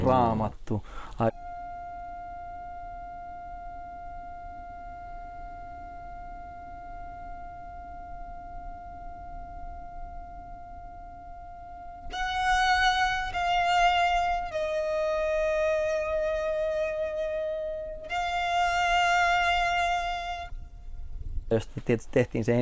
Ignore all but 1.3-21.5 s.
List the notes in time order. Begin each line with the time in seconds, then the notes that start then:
1.30 F5
12.12 F#5
13.33 F5
14.51 D#5
18.08 F5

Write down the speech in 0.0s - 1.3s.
raamattu, ää,